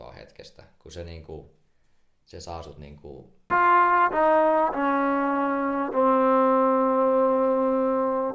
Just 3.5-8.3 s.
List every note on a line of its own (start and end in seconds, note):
3.50 4.11 F4
4.11 4.72 D#4
4.73 5.92 C#4
5.92 8.35 C4